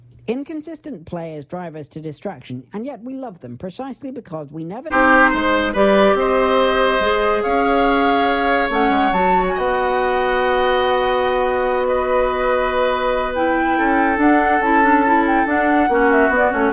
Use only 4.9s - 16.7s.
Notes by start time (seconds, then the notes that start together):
4.90 C4 D#4 G4 C5
5.30 G#3 C5
5.72 G3 G4 B4 D5
6.14 C4 C5 D#5
7.00 G#3 G#4
7.42 C#4 C#5 F5
8.70 A3 C#4 F#5
8.89 G#3
9.12 F#3 F#4 A5
9.47 G#5
9.55 B3 D#5 F#5
11.86 B4 D#5
13.34 E4 G5
13.77 C#4 A4
14.17 D4 F#5
14.59 C#4 E4 A5
14.82 D4
15.05 E4
15.27 G5
15.45 D4 F#5
15.88 A#3 C#4 F#4
16.11 E5
16.29 B3
16.36 D5
16.51 A3 C#4 C#5